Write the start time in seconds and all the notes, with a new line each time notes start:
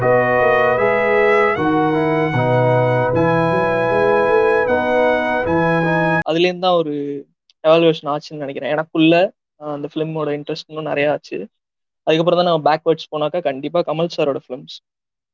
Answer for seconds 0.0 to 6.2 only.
0.00 B3 F#4 B4 D#5
0.40 A#3
0.77 G#3 G#4 E5
1.55 D#3 F#4 A#4 F#5
1.93 E4
2.33 B2 D#4 B4
3.13 E3 E4 G#5
3.50 F#3
3.90 G#3
4.27 A3
4.67 B3 D#4 F#5
5.43 E3 E4 G#5
5.83 D#4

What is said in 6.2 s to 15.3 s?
அதுலேருந்து தான் ஒரு எவாலுவேஷன் ஆச்சுன்னு நினைக்கிறேன். எனக்குள்ள அந்த ஃபிலிமோட இன்ட்ரெஸ்ட் இன்னும் நிறைய ஆச்சு. அதுக்கப்புறம் தான் நம்ம பேக்வேர்ட்ஸ் போனாக்கா கண்டிப்பா கமல் சாரோட ஃபிலிம்ஸ்